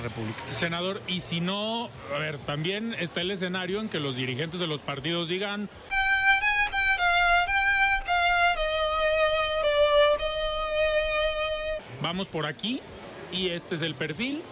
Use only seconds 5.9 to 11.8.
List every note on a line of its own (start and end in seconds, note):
5.90 6.41 G5
6.41 6.68 G#5
6.72 6.98 G5
6.98 7.46 F5
7.46 8.00 G5
8.07 8.56 F5
8.56 9.63 D#5
9.63 10.16 D5
10.19 11.79 D#5